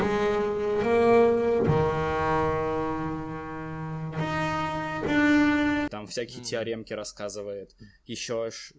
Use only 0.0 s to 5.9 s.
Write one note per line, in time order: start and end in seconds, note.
0.00 0.82 G#3
0.82 1.66 A#3
1.67 4.18 D#3
4.18 5.03 D#4
5.06 5.88 D4